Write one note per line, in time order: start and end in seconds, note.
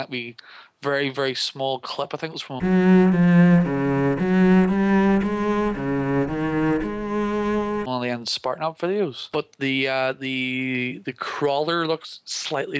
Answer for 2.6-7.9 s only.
2.61 3.12 F#3
3.12 3.65 F3
3.65 4.17 C#3
4.19 4.68 F#3
4.68 5.21 G3
5.22 5.75 G#3
5.75 6.28 C#3
6.28 6.80 D#3
6.82 7.86 G#3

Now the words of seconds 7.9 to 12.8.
one of the end Spartan Ops videos. But the uh, the the crawler looks slightly